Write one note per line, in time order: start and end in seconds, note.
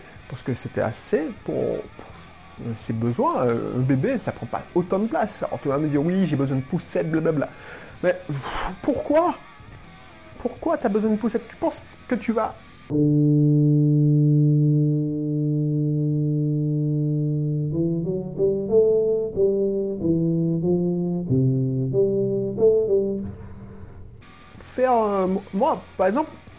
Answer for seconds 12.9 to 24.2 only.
12.90 17.72 D3
17.72 18.04 E3
18.04 18.36 F#3
18.37 18.68 G3
18.68 19.33 A3
19.35 19.99 G3
20.00 20.61 E3
20.61 21.26 F3
21.29 21.91 C3
21.91 22.56 G3
22.57 22.87 A3
22.87 23.19 G3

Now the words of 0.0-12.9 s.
Parce que c'était assez pour, ses besoins. Un bébé, ça prend pas autant de place. Alors tu vas me dire, oui, j'ai besoin de poussette, blablabla. Mais pourquoi? Pourquoi tu as besoin de poussette Tu penses que tu vas